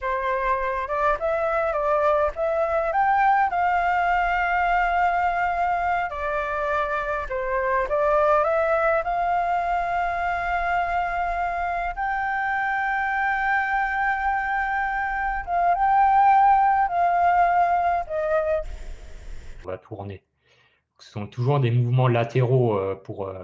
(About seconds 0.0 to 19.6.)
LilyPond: \new Staff \with { instrumentName = "flute" } { \time 4/4 \tempo 4 = 103 c''4. d''8 e''4 d''4 | e''4 g''4 f''2~ | f''2~ f''8 d''4.~ | d''8 c''4 d''4 e''4 f''8~ |
f''1~ | f''8 g''2.~ g''8~ | g''2~ g''8 f''8 g''4~ | g''4 f''2 dis''4 | }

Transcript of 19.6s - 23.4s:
va tourner. ce sont toujours des mouvements latéraux pour,